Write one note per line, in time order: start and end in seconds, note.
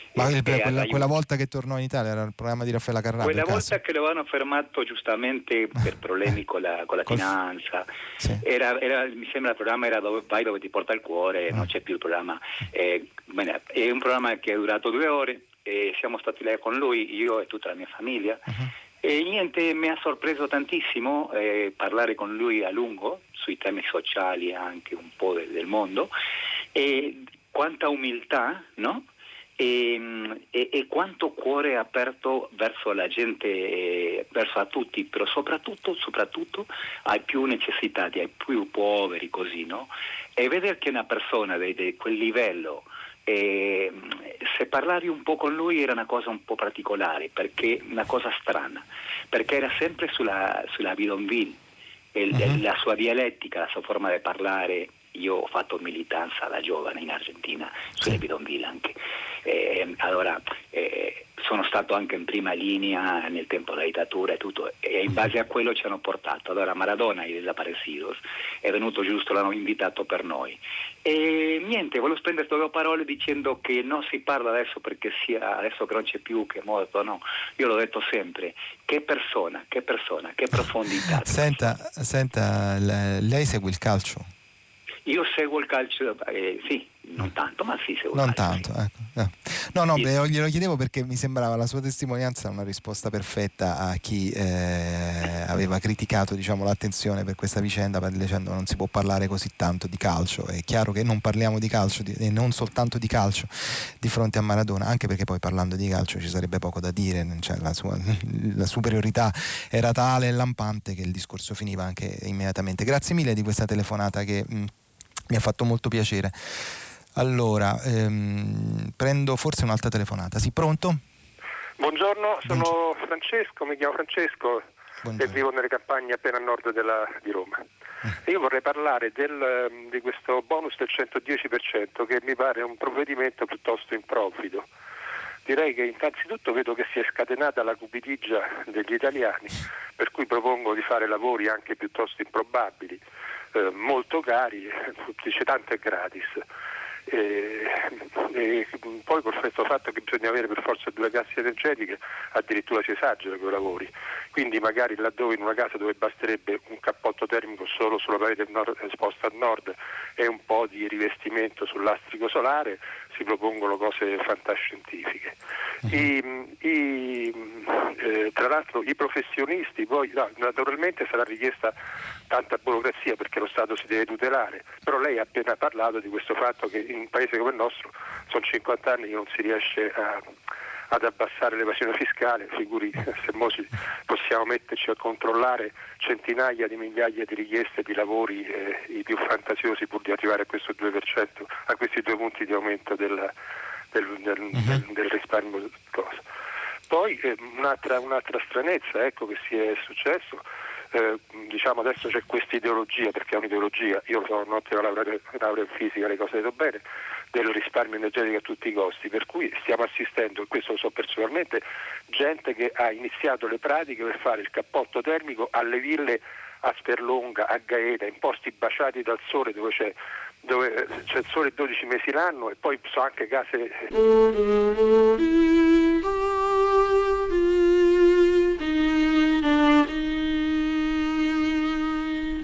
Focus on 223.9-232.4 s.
223.93 224.33 A3
224.33 224.76 G#3
224.76 225.18 A3
225.18 226.02 E4
226.02 227.30 G4
227.30 228.58 F4
228.59 229.43 D#4
229.43 229.85 D4
229.87 232.43 D#4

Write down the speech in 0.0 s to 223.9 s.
Ma il, quella, quella, volta che tornò in Italia era il programma di Raffaella Carrà? Quella volta che lo hanno fermato giustamente per problemi con la, con la finanza, sì. era, era, mi sembra il programma era dove vai dove ti porta il cuore, ah. non c'è più il programma. Eh, bene, è un programma che è durato due ore e siamo stati lì con lui, io e tutta la mia famiglia. Uh-huh. E niente, mi ha sorpreso tantissimo eh, parlare con lui a lungo sui temi sociali anche un po' del, del mondo e quanta umiltà, no? E, e, e, quanto cuore aperto verso la gente, verso a tutti, però soprattutto, soprattutto ai più necessitati, ai più poveri, così, no? E vedere che una persona di quel livello, eh, se parlavi un po' con lui era una cosa un po' particolare, perché una cosa strana, perché era sempre sulla, sulla bidonville, uh-huh. la sua dialettica, la sua forma di parlare io ho fatto militanza da giovane in Argentina, sulle sì. bidonville anche. Eh, allora, eh, sono stato anche in prima linea nel tempo della dittatura e tutto, e in base a quello ci hanno portato. Allora Maradona, i desaparecidos, è venuto giusto, l'hanno invitato per noi. E niente, volevo spendere due parole dicendo che non si parla adesso perché sia adesso che non c'è più, che è morto, no. Io l'ho detto sempre, che persona, che persona, che profondità. Senta, senta lei segue il calcio? Io seguo il calcio, eh, sì, non tanto, ma sì, seguo non il calcio. tanto, ecco. Eh. No, no, sì. beh, glielo chiedevo perché mi sembrava la sua testimonianza una risposta perfetta a chi eh, aveva criticato diciamo, l'attenzione per questa vicenda dicendo non si può parlare così tanto di calcio. È chiaro che non parliamo di calcio di, e non soltanto di calcio di fronte a Maradona, anche perché poi parlando di calcio ci sarebbe poco da dire, cioè, la, sua, la superiorità era tale e lampante che il discorso finiva anche immediatamente. Grazie mille di questa telefonata che... Mh, mi ha fatto molto piacere. Allora, ehm, prendo forse un'altra telefonata. Sì, pronto? Buongiorno, sono Buongiorno. Francesco, mi chiamo Francesco. Buongiorno. e vivo nelle campagne appena a nord della, di Roma. E io vorrei parlare del, di questo bonus del 110% che mi pare un provvedimento piuttosto improvvido. Direi che innanzitutto vedo che si è scatenata la cupidigia degli italiani, per cui propongo di fare lavori anche piuttosto improbabili, eh, molto cari, dice tanto è gratis. E, e, poi col questo fatto che bisogna avere per forza due casse energetiche addirittura si esagera con i lavori quindi magari laddove in una casa dove basterebbe un cappotto termico solo sulla parete nord, esposta a nord e un po' di rivestimento sull'astrico solare si propongono cose fantascientifiche. Mhm. I, i, eh, tra l'altro i professionisti, poi no, naturalmente sarà richiesta tanta burocrazia perché lo Stato si deve tutelare, però lei ha appena parlato di questo fatto che in un paese come il nostro sono 50 anni che non si riesce a, ad abbassare l'evasione fiscale, figuri se possiamo metterci a controllare centinaia di migliaia di richieste di lavori, eh, i più fantasiosi pur di arrivare a questo 2%, a questi due punti di aumento del, del, del, uh-huh. del risparmio. Poi eh, un'altra, un'altra, stranezza ecco, che si è successo, eh, diciamo adesso c'è questa ideologia, perché è un'ideologia, io sono un'ottima laurea, laurea in fisica, le cose le do bene, del risparmio energetico a tutti i costi, per cui stiamo assistendo, e questo lo so personalmente, gente che ha iniziato le pratiche per fare il cappotto termico alle ville a Sperlonga, a Gaeta, in posti baciati dal sole dove c'è, dove c'è il sole 12 mesi l'anno e poi sono anche case